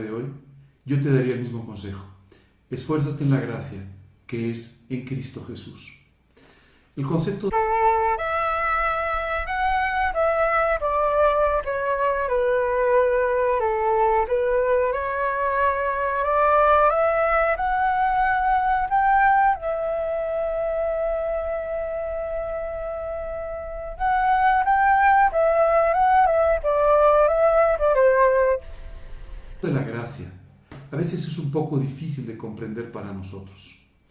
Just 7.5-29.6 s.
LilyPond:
\new Staff \with { instrumentName = "flute" } { \time 4/4 \tempo 4 = 91 a'4 e''2 fis''4 | e''4 d''4~ d''16 cis''4 b'8.~ | b'4~ b'16 a'4 b'4 cis''8.~ | cis''4~ cis''16 d''4 e''4 fis''8.~ |
fis''4~ fis''16 g''4 e''4.~ e''16~ | e''1~ | e''4 fis''4 g''4 e''4 | fis''8 e''8 d''4 e''8. d''16 c''4 | }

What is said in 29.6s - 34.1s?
de la gracia a veces es un poco difícil de comprender para nosotros.